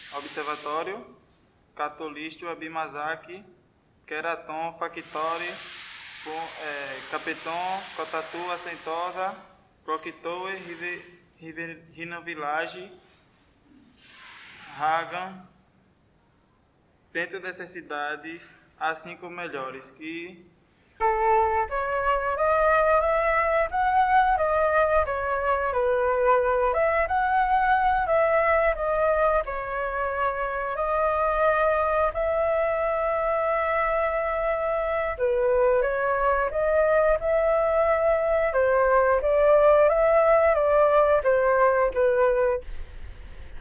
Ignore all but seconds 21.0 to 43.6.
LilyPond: \new Staff \with { instrumentName = "flute" } { \time 4/4 \tempo 4 = 89 a'4 cis''4 dis''4 e''4 | fis''4 dis''4 cis''4 b'4~ | b'8 e''8 fis''4. e''4 dis''8~ | dis''8 cis''2 dis''4.~ |
dis''8 e''2.~ e''8~ | e''4 b'4 cis''4 dis''4 | e''2 c''4 d''4 | e''4 d''4 c''4 b'4 | }